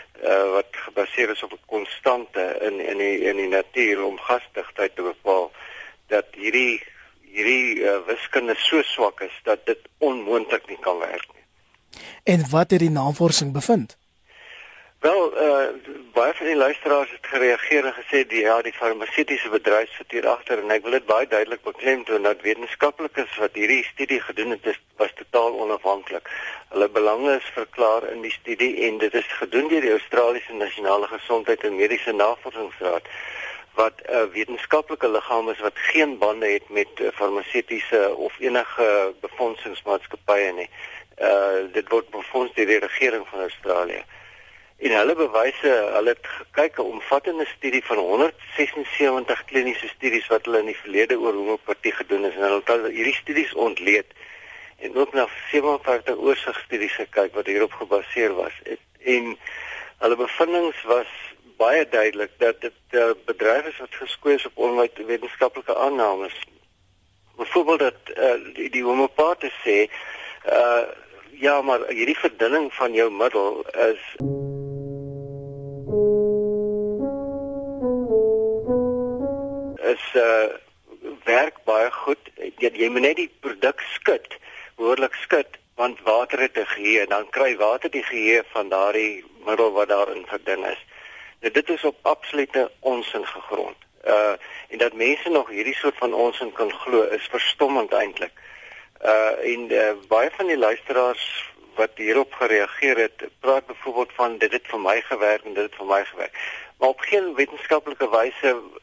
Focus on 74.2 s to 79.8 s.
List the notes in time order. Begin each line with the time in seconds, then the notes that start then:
74.20 C#3
75.89 G#3
76.98 C#4
77.81 B3
78.08 A3
78.66 B3
79.19 C#4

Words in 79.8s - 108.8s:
is uh werk baie goed. Jy, jy moet net die produk skud, behoorlik skud want water het te gee en dan kry water die geheue van daardie middel wat daarin verdun is. Nou dit is op absolute onsin gegrond. Uh en dat mense nog hierdie soort van onsin kan glo is verstommend eintlik. Uh en uh, baie van die luisteraars wat hierop gereageer het, praat byvoorbeeld van dit het vir my gewerk en dit het vir my gewerk. Geen wetenskaplike wyse